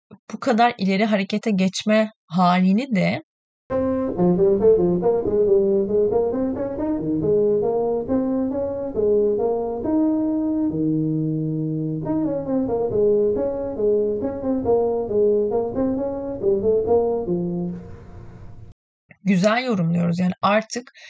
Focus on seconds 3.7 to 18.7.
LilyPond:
\new Staff \with { instrumentName = "tuba" } { \time 4/4 \tempo 4 = 137 c'4 f8 g8 a8 f8 ais8 gis8 | g4 gis8 ais8 c'8 cis'8 dis'8 dis8 | gis4 ais4 c'4 cis'4 | gis4 ais4 dis'2 |
dis2. dis'8 cis'8 | c'8 ais8 gis4 cis'4 gis4 | cis'8 c'8 ais4 gis4 ais8 c'8 | cis'4 g8 a8 ais4 f4 | }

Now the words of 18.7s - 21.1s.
güzel yorumluyoruz. Yani artık